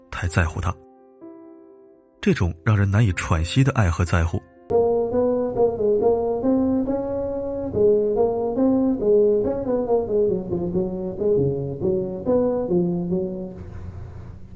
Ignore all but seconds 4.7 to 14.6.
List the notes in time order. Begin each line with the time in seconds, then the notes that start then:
4.70 A#3
5.11 B3
5.55 A#3
5.77 G#3
6.01 A#3
6.42 C4
6.85 C#4
7.73 G#3
8.15 A#3
8.56 C4
9.00 G#3
9.44 C#4
9.66 B3
9.87 A#3
10.07 G#3
10.28 F#3
10.50 F3
10.74 F#3
11.19 G#3
11.37 C#3
11.81 F#3
12.25 B3
12.68 F3
13.10 F#3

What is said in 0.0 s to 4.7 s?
太在乎他。这种让人难以喘息的爱和在乎，